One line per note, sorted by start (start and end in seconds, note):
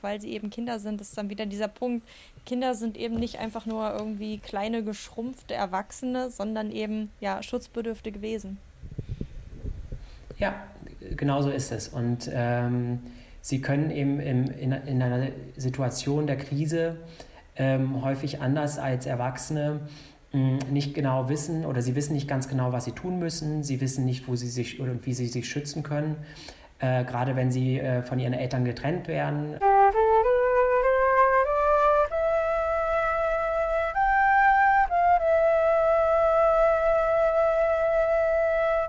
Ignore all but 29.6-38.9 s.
29.60 29.91 G4
29.93 30.23 A4
30.23 30.82 B4
30.82 31.44 C5
31.44 32.06 D5
32.09 33.94 E5
33.94 34.86 G5
34.89 35.18 F5
35.18 38.89 E5